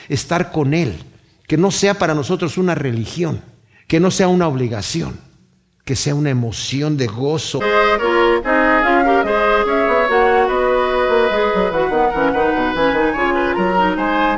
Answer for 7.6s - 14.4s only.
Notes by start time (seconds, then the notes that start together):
7.60 G#3 G#4 C5 D#5
7.98 A#3 F4 A#4 C#5
8.43 C4 D#4 G#4 D#5
8.82 C#4 F4 F5
9.04 G4 A#4
9.22 G#3 G#4 C5 D#5
9.65 C#4 C#5 E5
9.87 B3
10.08 A#3 F#4 F#5
10.47 B3 B4 D#5
11.09 A#3
11.30 G#3 G#4
11.54 F#3
11.71 E3 F#4 F#5
11.89 D#3 B3
12.10 E3 C#4 A#4
12.33 D#3 D#4 B4
12.54 B2
12.74 E3 C#4 G#5
12.92 D#3 D#4
13.12 C#3 F4 C#5
13.34 B4
13.53 F#3 A#4 A#5
13.76 D#4
13.96 G#3 C5 G#5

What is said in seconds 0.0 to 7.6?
estar con Él. Que no sea para nosotros una religión, que no sea una obligación, que sea una emoción de gozo,